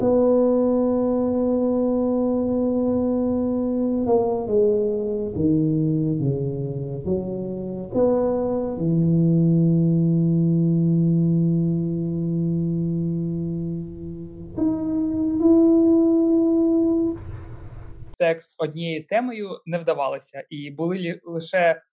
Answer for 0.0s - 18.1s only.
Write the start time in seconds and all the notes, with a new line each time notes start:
0.00 B3
4.06 A#3
4.47 G#3
5.35 D#3
6.19 C#3
7.05 F#3
7.94 B3
8.77 E3
14.57 D#4
15.39 E4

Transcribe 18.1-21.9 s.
текст однією темою не вдавалося, і були лише